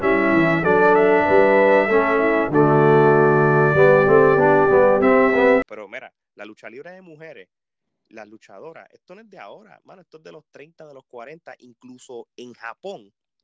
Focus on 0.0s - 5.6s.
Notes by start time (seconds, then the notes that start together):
0.00 G3 C#4 E4 E5
0.32 E3
0.62 F#3 D4 A4 D5
0.95 E5
1.24 G3 B4
1.86 A3 C#4 A4
2.18 E4
2.49 D3 A3 F#4 D5
3.73 G3 B3 G4
4.06 A3 C4
4.36 B3 D4
4.69 G3 B3
5.00 C4 E5
5.34 B3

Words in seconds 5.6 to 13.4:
Pero mira, la lucha libre de mujeres, las luchadoras, esto no es de ahora, mano, esto es de los 30, de los 40, incluso en Japón,